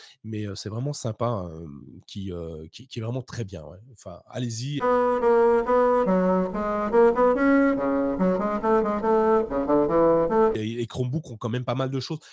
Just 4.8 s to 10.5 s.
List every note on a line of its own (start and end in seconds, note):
4.80 5.21 B3
5.21 5.63 A#3
5.65 6.05 B3
6.05 6.47 F#3
6.53 6.91 G#3
6.91 7.12 A#3
7.15 7.34 B3
7.34 7.76 C#4
7.76 8.18 C#3
8.18 8.38 F#3
8.38 8.59 G#3
8.62 8.82 A3
8.82 9.01 G#3
9.01 9.43 A3
9.49 9.66 C#3
9.66 9.87 D3
9.87 10.28 E3
10.28 10.49 A3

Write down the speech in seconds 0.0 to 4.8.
Mais c'est vraiment sympa, qui, est vraiment très bien. Enfin, allez-y.